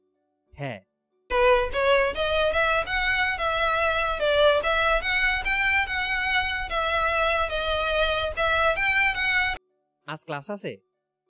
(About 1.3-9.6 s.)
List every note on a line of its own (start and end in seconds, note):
1.30 1.70 B4
1.73 2.14 C#5
2.15 2.53 D#5
2.53 2.84 E5
2.86 3.38 F#5
3.38 4.19 E5
4.19 4.60 D5
4.63 5.01 E5
5.01 5.43 F#5
5.45 5.86 G5
5.86 6.69 F#5
6.69 7.49 E5
7.49 8.32 D#5
8.36 8.76 E5
8.76 9.14 G5
9.14 9.55 F#5